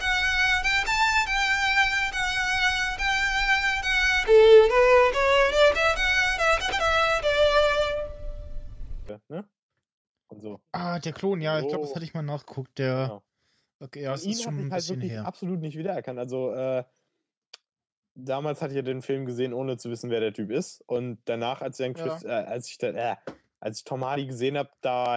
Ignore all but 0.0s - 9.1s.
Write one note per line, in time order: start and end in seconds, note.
0.00 0.63 F#5
0.63 0.84 G5
0.86 1.26 A5
1.26 2.11 G5
2.12 2.97 F#5
2.98 3.82 G5
3.82 4.24 F#5
4.26 4.69 A4
4.69 5.12 B4
5.13 5.51 C#5
5.51 5.73 D5
5.75 5.96 E5
5.96 6.38 F#5
6.38 6.59 E5
6.60 6.71 F#5
6.72 6.79 G5
6.79 7.22 E5
7.22 8.07 D5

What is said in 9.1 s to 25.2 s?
ja, ja. ne? Und so. Ah, der Klon, ja, ich glaube, das hatte ich mal nachgeguckt. Der. Genau. Okay, ja, das ihn ist schon ein halt wirklich her. absolut nicht wiedererkannt. Also, äh, damals hatte ich ja den Film gesehen, ohne zu wissen, wer der Typ ist. Und danach, als ich dann Chris, äh, als ich dann, äh, als ich Tom Hardy gesehen habe, da